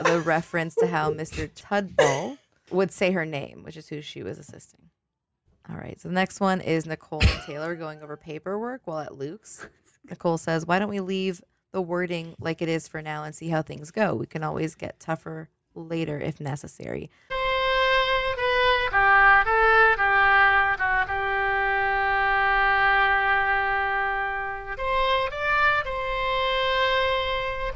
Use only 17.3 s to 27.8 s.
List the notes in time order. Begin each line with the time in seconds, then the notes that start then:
17.30 C5
18.37 B4
18.91 G4
19.45 A4
19.97 G4
20.78 F#4
21.07 G4
24.77 C5
25.31 D5
25.84 C5